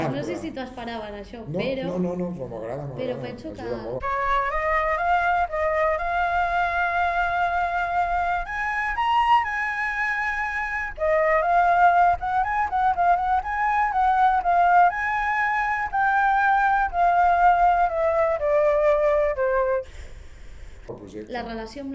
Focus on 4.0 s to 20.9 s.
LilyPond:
\new Staff \with { instrumentName = "flute" } { \time 4/4 \tempo 4 = 121 cis''4 dis''4 f''4 dis''4 | f''1~ | f''4 gis''4 ais''4 gis''4~ | gis''2 dis''4 f''4~ |
f''8 fis''8 gis''8 fis''8 f''8 fis''8 gis''4 | fis''4 f''4 gis''2 | g''2 f''2 | e''4 d''2 c''4 | }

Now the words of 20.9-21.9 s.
al projecte. la relació amb